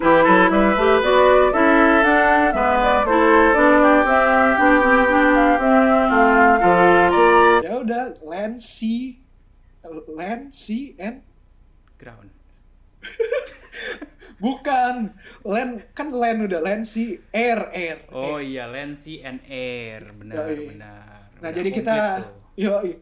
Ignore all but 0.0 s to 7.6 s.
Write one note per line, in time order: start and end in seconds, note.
0.00 0.27 E3
0.00 0.76 E4
0.00 0.24 G4
0.00 0.50 B4
0.24 0.50 F#3
0.24 0.49 A4
0.50 0.75 G3
0.50 1.52 B4
0.50 1.01 E5
0.76 1.01 A3
0.76 1.02 G4
1.01 1.52 B3
1.01 1.52 F#4
1.01 1.52 D5
1.52 2.03 C#4
1.52 2.03 E4
1.52 2.54 A4
1.52 2.03 E5
2.03 2.53 D4
2.03 2.51 D4
2.03 2.52 F#5
2.51 3.04 G#3
2.51 3.02 B3
2.51 3.06 B4
2.51 2.77 E5
2.83 3.05 D5
3.04 3.55 A3
3.04 3.54 E4
3.04 3.81 A4
3.04 3.54 C5
3.54 4.04 B3
3.54 4.05 D4
3.54 4.04 D5
3.81 6.08 G4
4.04 4.54 C4
4.04 4.57 C4
4.04 4.57 E5
4.57 5.58 B3
4.57 4.81 D4
4.57 5.33 G5
4.81 5.07 C4
5.08 5.59 D4
5.34 5.59 F5
5.58 6.08 C4
5.58 6.59 C4
5.58 6.11 E5
6.08 6.60 A3
6.08 6.59 F4
6.08 7.09 F5
6.59 7.13 F3
6.59 7.61 F4
6.59 7.11 A4
7.09 7.62 A#3
7.09 7.62 D5
7.09 7.60 A#5